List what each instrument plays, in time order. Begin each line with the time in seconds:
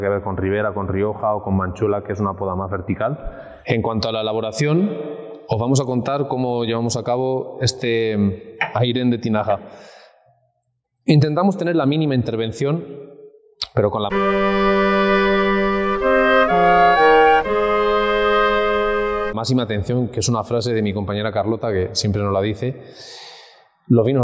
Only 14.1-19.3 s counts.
14.10 bassoon G3, clarinet G4, oboe B4, flute D5
16.00 bassoon C4, oboe C5, flute D#5
16.47 bassoon F3, clarinet G#4, oboe C#5, flute F5
16.95 bassoon D#3, clarinet A#4, flute G5
17.43 bassoon G#3, clarinet G#4, oboe C5, flute D#5